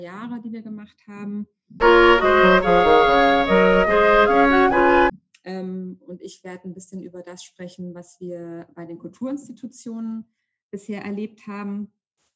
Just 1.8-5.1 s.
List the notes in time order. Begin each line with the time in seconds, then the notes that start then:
1.80 A#3 F4 A#4 C#5
2.17 G#3 F#4 D#5
2.24 C5
2.42 F#3
2.61 F3 G#4 C#5 F5
2.84 D#3
3.06 C#3
3.46 F#3 A#4 D#5
3.86 G#3 G#4 C5
4.26 C#4 C#5 F5
4.49 F#4 F#5
4.69 C#3 F4 B4 G#5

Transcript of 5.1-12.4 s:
Ähm, und ich werde ein bisschen über das sprechen, was wir bei den Kulturinstitutionen bisher erlebt haben.